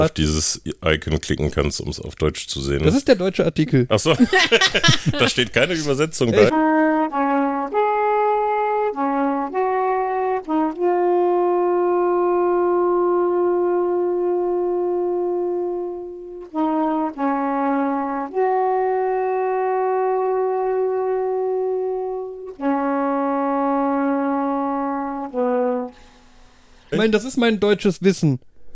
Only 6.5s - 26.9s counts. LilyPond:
\new Staff \with { instrumentName = "saxophone" } { \time 4/4 \tempo 4 = 99 dis'4 cis'4 gis'2 | cis'4 fis'4. dis'8 f'4~ | f'1~ | f'1~ |
f'8 dis'4 cis'2 fis'8~ | fis'1~ | fis'2~ fis'8 cis'4.~ | cis'2. b4 | }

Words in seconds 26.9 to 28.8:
ich meine, das ist mein deutsches Wissen.